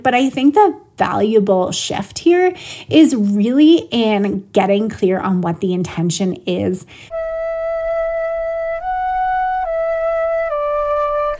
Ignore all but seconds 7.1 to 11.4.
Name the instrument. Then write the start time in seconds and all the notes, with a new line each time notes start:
flute
7.10 E5
8.79 F#5
9.65 E5
10.49 D5